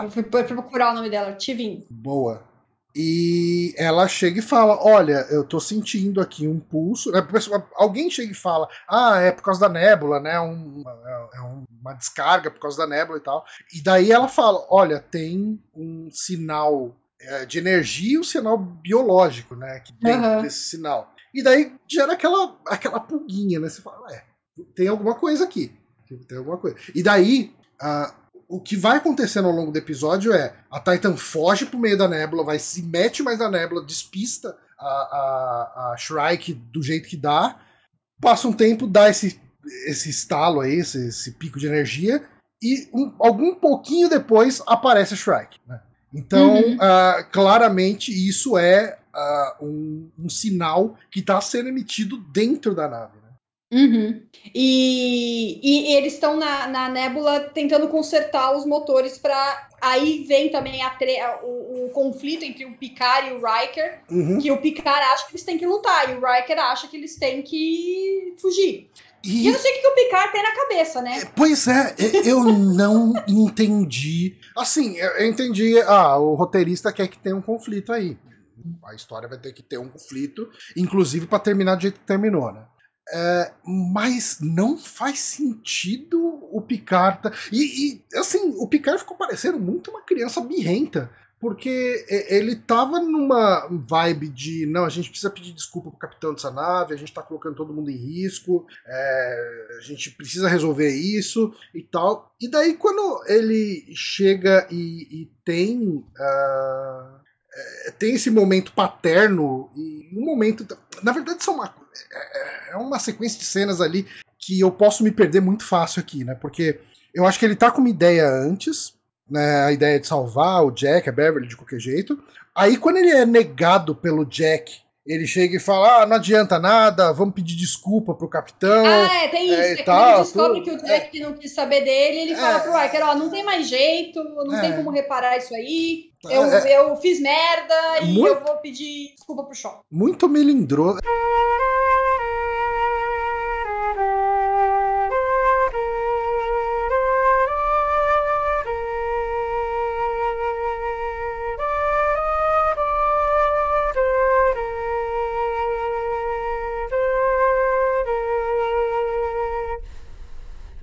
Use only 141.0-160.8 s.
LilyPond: \new Staff \with { instrumentName = "flute" } { \time 4/4 \tempo 4 = 102 ais'4 c''4 ais'2~ | ais'8 gis'8 g'2 c''4 | ais'2 c''4 d''4~ | d''4 ais'2.~ |
ais'2 d''4 dis''4 | d''2 c''4 ais'4~ | ais'2. c''4~ | c''4 ais'2. | }